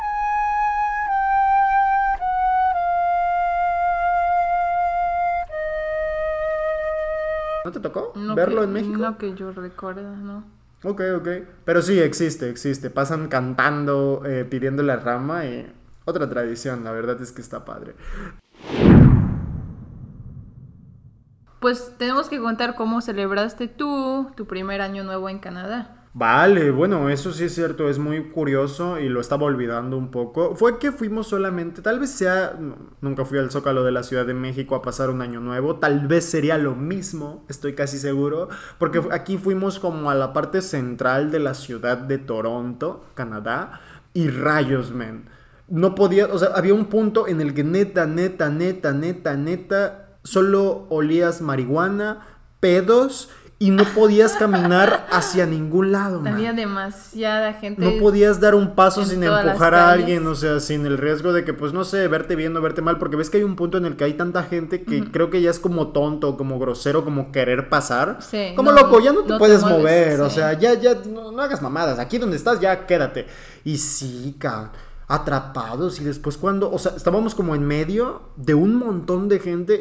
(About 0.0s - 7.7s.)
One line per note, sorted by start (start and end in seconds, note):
0.00 1.07 G#5
1.07 2.16 G5
2.19 2.73 F#5
2.73 5.45 F5
5.48 7.65 D#5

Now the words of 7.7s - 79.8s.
¿No te tocó No verlo que- en México? No que yo recuerdo, no. Ok, ok. Pero sí, existe, existe. Pasan cantando, eh, pidiendo la rama y otra tradición, la verdad es que está padre. Pues tenemos que contar cómo celebraste tú tu primer año nuevo en Canadá. Vale, bueno, eso sí es cierto, es muy curioso y lo estaba olvidando un poco. Fue que fuimos solamente, tal vez sea, nunca fui al Zócalo de la Ciudad de México a pasar un año nuevo, tal vez sería lo mismo, estoy casi seguro, porque aquí fuimos como a la parte central de la ciudad de Toronto, Canadá, y rayos, men. No podía, o sea, había un punto en el que neta, neta, neta, neta, neta, solo olías marihuana, pedos y no podías caminar hacia ningún lado, man. Había demasiada gente. No podías dar un paso sin empujar a alguien, o sea, sin el riesgo de que, pues, no sé, verte bien o verte mal, porque ves que hay un punto en el que hay tanta gente que creo que ya es como tonto, como grosero, como querer pasar. Sí, como no, loco, ya no te no te puedes mueves, mover, o sí. sea, ya, ya, no, no hagas mamadas, aquí donde estás ya quédate. Y sí, cabrón, atrapados y después cuando, o sea, estábamos como en medio de un montón de gente